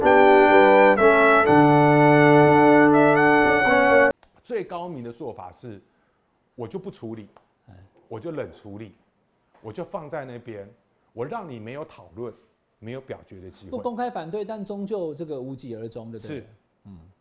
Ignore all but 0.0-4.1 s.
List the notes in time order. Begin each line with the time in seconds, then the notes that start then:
0.00 B3 D4 G4 G5
0.49 G3 B4
0.96 A3 C#4 A4 E5
1.44 D3 D4 F#5
2.45 D4
2.93 E5
3.15 F#5
3.45 C#4
3.65 B3 C#4 C#5
3.89 A#3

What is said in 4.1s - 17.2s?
最高明的做法是，我就不处理，我就冷处理。我就放在那边，我让你没有讨论、没有表决的机会。不公开反对，但终究这个无疾而终的。是，嗯。